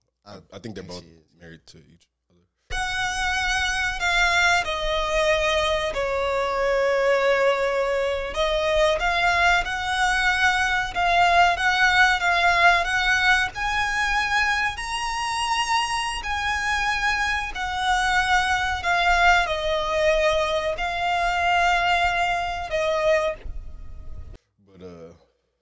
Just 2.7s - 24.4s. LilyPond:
\new Staff \with { instrumentName = "violin" } { \time 4/4 \tempo 4 = 93 fis''2 f''4 dis''4~ | dis''4 cis''2.~ | cis''8. dis''4 f''4 fis''4~ fis''16~ | fis''8. f''4 fis''4 f''4 fis''16~ |
fis''8. gis''2 ais''4~ ais''16~ | ais''4 gis''2 fis''4~ | fis''4 f''4 dis''2 | f''2. dis''4 | }